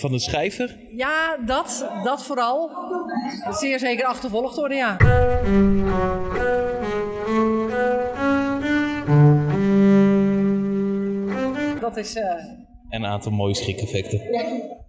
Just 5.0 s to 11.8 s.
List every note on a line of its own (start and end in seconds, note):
5.02 5.43 B3
5.43 5.88 G3
5.90 6.35 F#3
6.37 6.81 B3
6.81 7.25 G#3
7.25 7.70 A3
7.70 8.15 B3
8.15 8.60 C#4
8.61 9.06 D4
9.07 9.50 D3
9.50 11.31 G3
11.33 11.54 C4
11.54 11.77 D4